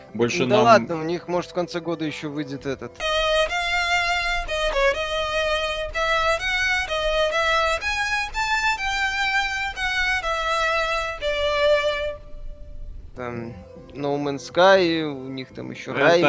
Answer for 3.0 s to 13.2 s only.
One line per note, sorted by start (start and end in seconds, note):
3.00 3.48 D#5
3.48 4.44 F5
4.48 4.72 D#5
4.73 4.94 C#5
4.94 5.90 D#5
5.94 6.39 E5
6.39 6.87 F#5
6.88 7.31 D#5
7.31 7.79 E5
7.81 8.29 G#5
8.33 8.77 A5
8.77 9.73 G5
9.76 10.22 F#5
10.22 11.18 E5
11.21 12.17 D5